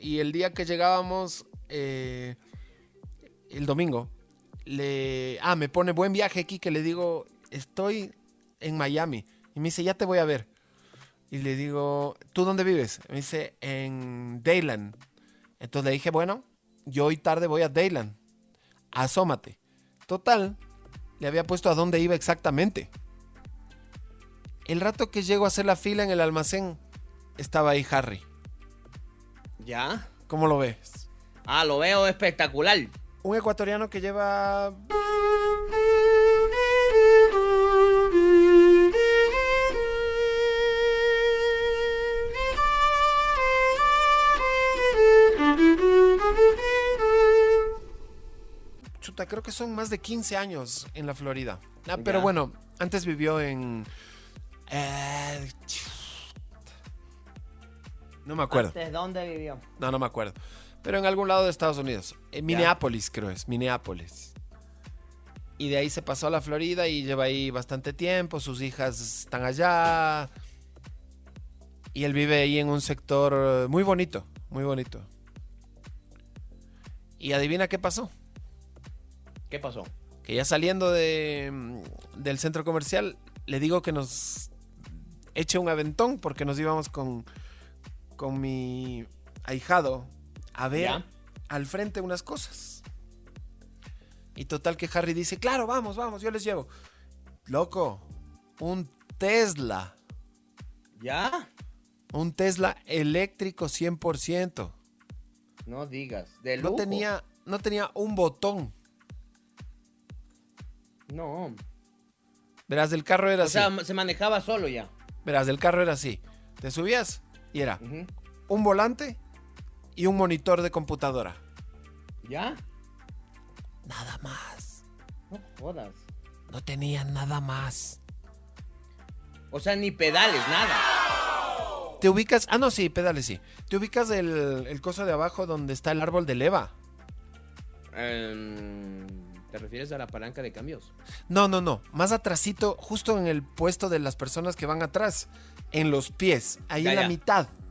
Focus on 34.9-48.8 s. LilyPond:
\new Staff \with { instrumentName = "viola" } { \time 4/4 \tempo 4 = 149 gis'2 a'2 | b'4 a'4 g'2 | f'2 ais'4 c''4 | ais'1~ |
ais'2~ ais'8 c''8 d''4~ | d''4 c''4 d''4. c''8~ | c''8 b'8 a'4 d'8 e'8 fis'4 | gis'8 a'8 b'4 a'2 | }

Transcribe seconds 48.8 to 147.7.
chuta, creo que son más de 15 años en la Florida. Ah, pero Ya. bueno, antes vivió en... eh, no me acuerdo. ¿Antes dónde vivió? No, no me acuerdo. Pero en algún lado de Estados Unidos. En Minneapolis, creo es. Minneapolis. Y de ahí se pasó a la Florida y lleva ahí bastante tiempo. Sus hijas están allá. Y él vive ahí en un sector eh, muy bonito. Muy bonito. Y adivina qué pasó. ¿Qué pasó? Que ya saliendo de, mm, del centro comercial, le digo que nos eche un aventón porque nos íbamos con, con mi ahijado a ver Ya. al frente unas cosas. Y total que Harry dice, claro, vamos, vamos, yo les llevo. Loco, un Tesla. ¿Ya? Un Tesla eléctrico 100%. No digas. De No tenía, no tenía un botón. No. Verás, el carro era O así. sea, se manejaba solo ya. Verás, el carro era así. Te subías y era un volante y un monitor de computadora. ¿Ya? Nada más. No jodas. No tenía nada más. O sea, ni pedales, nada. Te ubicas. Ah, no, sí, pedales sí. Te ubicas el, el coso de abajo donde está el árbol de leva. Em, ¿Te refieres a la palanca de cambios? No, no, no. Más atrasito, justo en el puesto de las personas que van atrás. En los pies. Ahí en la mitad.